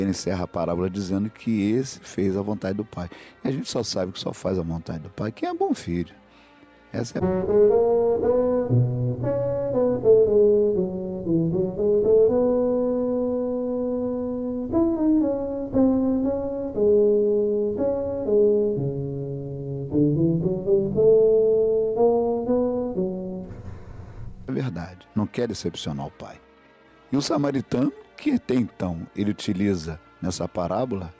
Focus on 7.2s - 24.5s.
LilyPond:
\new Staff \with { instrumentName = "tuba" } { \time 4/4 \tempo 4 = 118 fis8 gis8 ais4 b4 b,4 | cis'4 b8 a8 gis4 fis4 | e8 fis8 gis8 a8 b2~ | b2~ b8. e'8 dis'8 cis'16~ |
cis'8. c'4 cis'4 gis4~ gis16~ | gis8. cis'4 gis4 cis4~ cis16~ | cis4 d8 e8 fis8 g8 a4~ | a4 ais4 b4 fis4 | }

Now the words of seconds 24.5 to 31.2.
a verdade. Não quer decepcionar o Pai. E o samaritano, que até então ele utiliza nessa parábola,